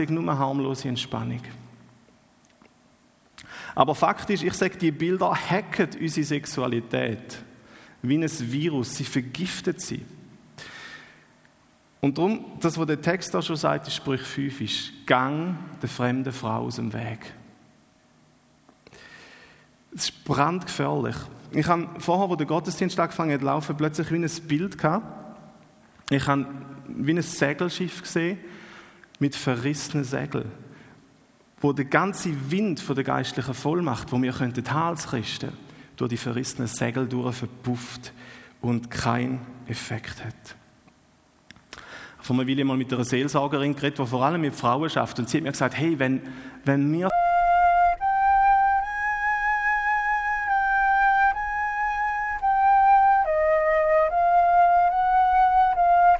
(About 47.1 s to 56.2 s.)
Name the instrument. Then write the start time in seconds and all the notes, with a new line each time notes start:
flute
47.10 F5
47.99 G5
48.81 G#5
50.48 G5
51.33 G#5
52.40 G5
53.25 D#5
54.09 F5
54.89 F#5
55.75 F5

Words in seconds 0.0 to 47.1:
sei nur eine harmlose Entspannung. Aber Fakt ist, ich sage, die Bilder hacken unsere Sexualität wie ein Virus. Sie vergiftet sie. Und darum, das, was der Text da schon sagt, in Sprüch 5 ist, gang der fremden Frau aus dem Weg. Es ist brandgefährlich. Ich habe vorher, wo der Gottesdienst angefangen hat, laufen, plötzlich wie ein Bild gehabt. Ich habe wie ein Segelschiff gesehen mit verrissenen Segeln, wo der ganze Wind von der geistlichen Vollmacht, wo wir könnten Hals richten, durch die verrissenen Segel durch verpufft und keinen Effekt hat. Vor einer Weile mal mit einer Seelsorgerin geredet, die vor allem mit Frauen schafft. Und sie hat mir gesagt, hey, wenn, wenn wir